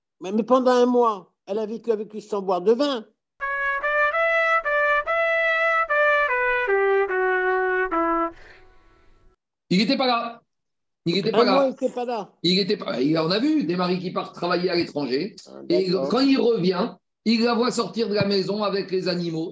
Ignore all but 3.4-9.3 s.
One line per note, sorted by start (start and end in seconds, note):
3.40 3.81 C#5
3.82 4.12 D5
4.12 4.63 E5
4.64 5.05 D5
5.06 5.88 E5
5.88 6.28 D5
6.28 6.67 B4
6.67 7.08 G4
7.09 7.91 F#4
7.91 8.32 E4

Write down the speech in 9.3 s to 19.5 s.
Il n'était pas là. Il n'était pas là. il n'était pas là. Il était pas. il- On a vu des maris qui partent travailler à l'étranger. Ah, Et quand il revient, il la voit sortir de la maison avec les animaux.